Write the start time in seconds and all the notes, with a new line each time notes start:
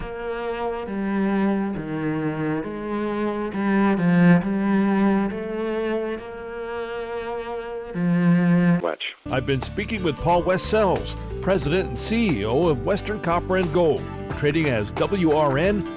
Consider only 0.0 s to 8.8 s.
0.00 A#3
0.86 G3
1.76 D#3
2.63 G#3
3.53 G3
3.97 F3
4.42 G3
5.30 A3
6.18 A#3
7.94 F3